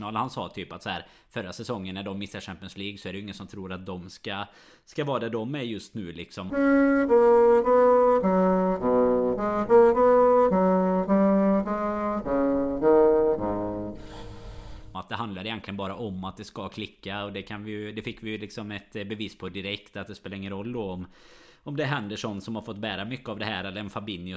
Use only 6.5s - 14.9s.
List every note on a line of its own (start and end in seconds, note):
6.50 7.07 C#4
7.07 7.63 A#3
7.63 8.20 B3
8.21 8.79 F#3
8.79 9.36 B2
9.36 9.65 G#3
9.68 9.93 A#3
9.93 10.50 B3
10.50 11.06 F#3
11.06 11.63 G3
11.64 12.21 G#3
12.24 12.80 C#3
12.80 13.36 D#3
13.36 13.93 G#2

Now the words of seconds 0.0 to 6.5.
Arsenal. Han sa typ att så här Förra säsongen när de missar Champions League så är det ingen som tror att de ska Ska vara där de är just nu liksom.